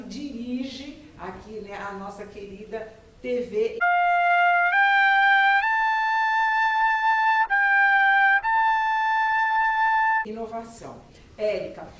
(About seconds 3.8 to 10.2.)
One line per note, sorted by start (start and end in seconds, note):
3.80 4.71 F5
4.71 5.62 G5
5.62 7.46 A5
7.49 8.41 G5
8.42 10.25 A5